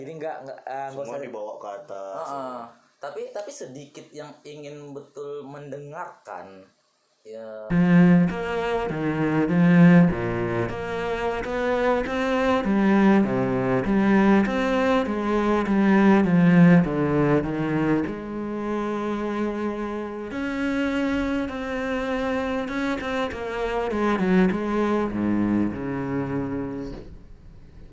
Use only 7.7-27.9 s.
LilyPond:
\new Staff \with { instrumentName = "cello" } { \time 4/4 \tempo 4 = 100 f4 ais4 dis4 f4 | ais,4 ais4~ ais16 b4 c'8.~ | c'16 g4 c4 g4 c'8.~ | c'16 gis4 g4 f4 d8.~ |
d16 dis4 gis2~ gis8.~ | gis4 cis'2 c'4~ | c'4 cis'8 c'8 ais4 gis8 fis8 | gis4 gis,4 cis2 | }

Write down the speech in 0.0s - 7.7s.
Jadi nggak nggak nggak semua usah dibawa ke atas. Ah, tapi tapi sedikit yang ingin betul mendengarkan ya